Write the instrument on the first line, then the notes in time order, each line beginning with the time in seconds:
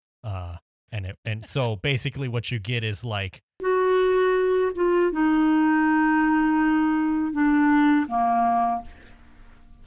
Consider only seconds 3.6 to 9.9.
clarinet
3.60 F#4
4.75 F4
5.12 D#4
7.32 D4
8.07 A#3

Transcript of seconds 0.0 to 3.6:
Uh, and it, and so basically, what you get is like